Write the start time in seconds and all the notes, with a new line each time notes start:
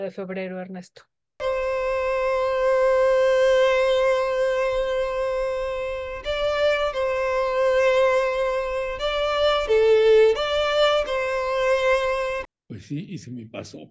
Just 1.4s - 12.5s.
1.40 C5
6.24 D5
6.93 C5
8.98 D5
9.68 A4
10.35 D5
11.06 C5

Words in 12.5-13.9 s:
Pues sí, y se me pasó